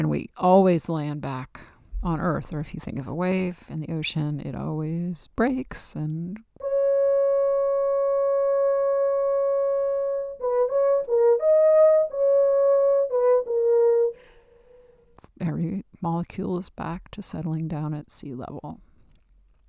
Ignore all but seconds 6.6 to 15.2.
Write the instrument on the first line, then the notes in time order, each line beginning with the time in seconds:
horn
6.60 C#5
10.40 B4
10.68 C#5
11.07 A#4
11.39 D#5
12.10 C#5
13.10 B4
13.46 A#4